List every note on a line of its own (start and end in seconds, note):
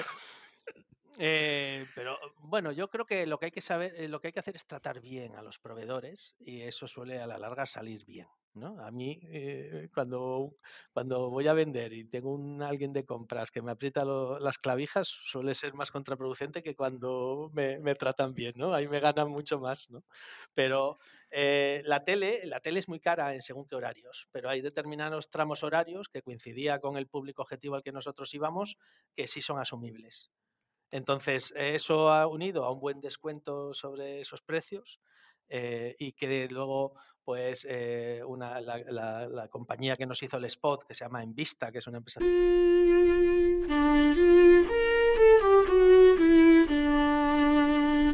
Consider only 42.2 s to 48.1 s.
42.20 43.68 F4
43.68 44.16 D4
44.16 44.65 F4
44.68 45.16 A#4
45.16 45.40 A4
45.40 45.65 G4
45.67 46.17 F#4
46.18 46.67 E4
46.68 48.14 D4